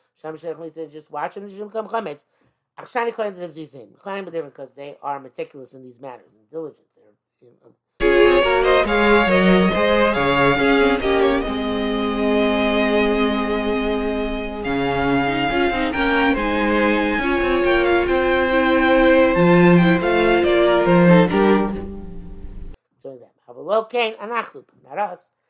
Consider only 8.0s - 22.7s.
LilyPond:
<<
  \new Staff \with { instrumentName = "violin" } { \time 4/4 \tempo 4 = 140 cis''4. dis''8 f''4 dis''4~ | dis''4 f''2 dis''8 cis''8 | dis''1~ | dis''2.~ dis''8 f''8~ |
f''2~ f''8 g''4 gis''8~ | gis''2~ gis''8 g''8 f''8 g''8~ | g''2~ g''8 a''4 g''8 | f''4 d''4 c''4 ais'4 | }
  \new Staff \with { instrumentName = "violin" } { \time 4/4 gis'4 ais'8 c''8 cis''2 | c''4 cis''4 gis'4 g'4 | gis'1~ | gis'1~ |
gis'2~ gis'8 ais'4 c''8~ | c''4. cis''2 c''8~ | c''1~ | c''4. ais'4 a'8 g'4 | }
  \new Staff \with { instrumentName = "viola" } { \time 4/4 f'4 fis'4 gis'4 ais'4 | gis'2 cis'8 c'8 cis'4 | c'1~ | c'2.~ c'8 cis'8~ |
cis'4 dis'8 f'8 dis'8 cis'4 dis'8~ | dis'4. f'2~ f'8~ | f'8 e'2 f'4 e'8 | f'2~ f'8 dis'8 d'4 | }
  \new Staff \with { instrumentName = "cello" } { \time 4/4 cis'8 c'8 ais4 gis4 fis4 | gis4 cis4 cis'4 ais4 | gis1~ | gis2.~ gis8 cis8~ |
cis4. cis'8 c'8 ais4 gis8~ | gis4. cis'8 c'8 ais4 c'8~ | c'2~ c'8 f4. | a4 ais4 f4 g4 | }
>>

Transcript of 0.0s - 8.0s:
Sham shech just watch them to become chametz. Achshani kohen the zizim. Kohen different because they are meticulous in these matters and diligent. They're you know,